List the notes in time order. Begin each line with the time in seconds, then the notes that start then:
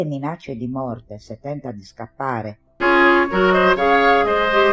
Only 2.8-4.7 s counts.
2.80 C#4 F4 G#4 C#5
3.30 F#3 F#4 A#4
3.50 C5 D#5
3.75 C#3 G#4 C#5 F5
4.24 G#3 C5 D#5
4.52 G4